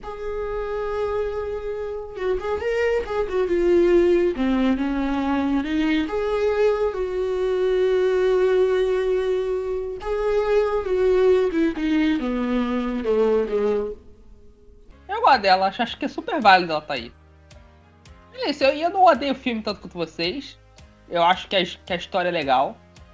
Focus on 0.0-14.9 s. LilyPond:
\new Staff \with { instrumentName = "viola" } { \time 4/4 \tempo 4 = 138 gis'1~ | gis'4 fis'8 gis'8 ais'4 gis'8 fis'8 | f'2 c'4 cis'4~ | cis'4 dis'4 gis'2 |
fis'1~ | fis'2. gis'4~ | gis'4 fis'4. e'8 dis'4 | b2 a4 gis4 | }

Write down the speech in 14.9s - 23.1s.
Eu gosto dela. Acho, acho que é super válido ela tá aí. É isso, eu, eu não odeio o filme tanto quanto vocês. Eu acho que a, que a história é legal.